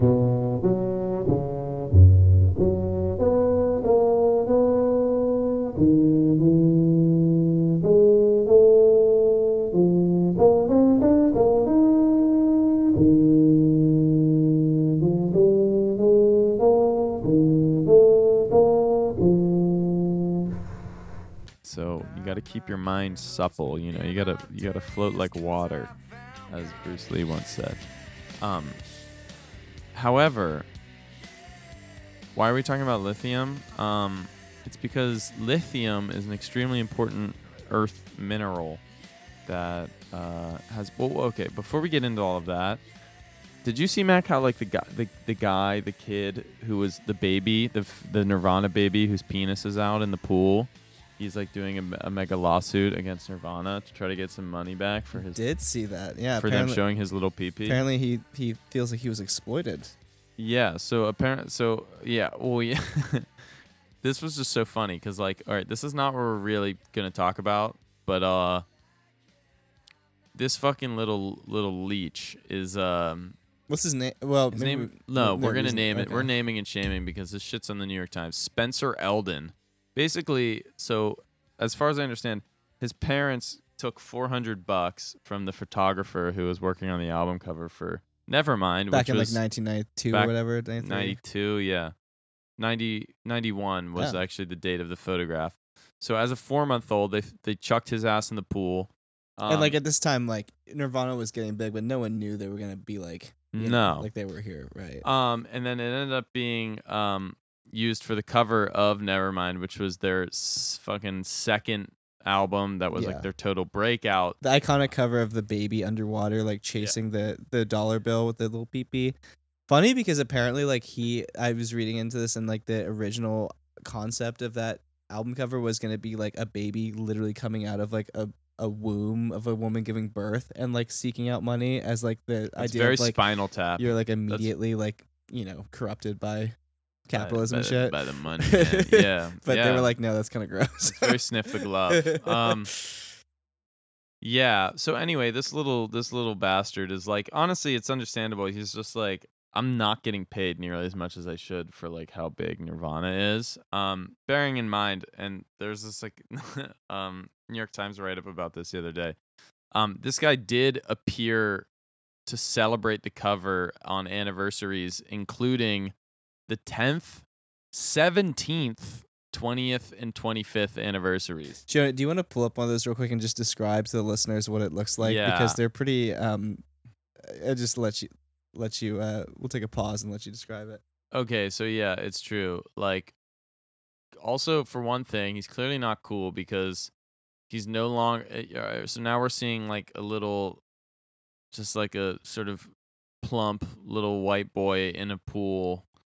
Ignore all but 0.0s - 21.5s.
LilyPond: \new Staff \with { instrumentName = "tuba" } { \time 4/4 \tempo 4 = 94 b,4 fis4 cis4 fis,4 | fis4 b4 ais4 b4~ | b4 dis4 e2~ | e16 gis4 a2 f8.~ |
f16 ais8 c'8 d'8 ais8 dis'4.~ dis'16~ | dis'16 dis2.~ dis16 f8 | g4 gis4 ais4 dis4 | a4 ais4 f2 | }